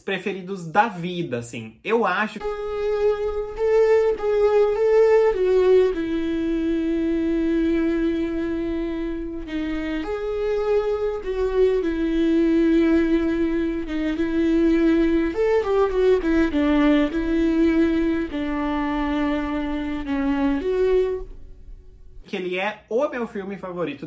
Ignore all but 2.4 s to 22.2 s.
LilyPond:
\new Staff \with { instrumentName = "viola" } { \time 4/4 \tempo 4 = 102 gis'2 a'4 gis'4 | a'4 fis'4 e'2~ | e'1 | dis'4 gis'2 fis'4 |
e'2.~ e'8 dis'8 | e'2 a'8 g'8 fis'8 e'8 | d'4 e'2 d'4~ | d'2 cis'4 fis'4 | }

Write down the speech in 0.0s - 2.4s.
preferidos da vida, assim. Eu acho